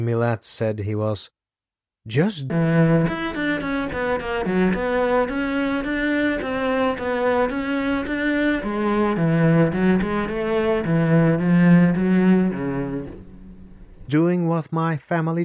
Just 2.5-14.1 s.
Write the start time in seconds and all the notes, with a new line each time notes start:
2.50 E3
3.08 E4
3.35 D4
3.61 C#4
3.92 B3
4.20 A#3
4.45 F#3
4.73 B3
5.28 C#4
5.84 D4
6.41 C4
6.98 B3
7.49 C#4
8.06 D4
8.63 G#3
9.16 E3
9.72 F#3
10.02 G#3
10.28 A3
10.84 E3
11.39 F3
11.95 F#3
12.51 C#3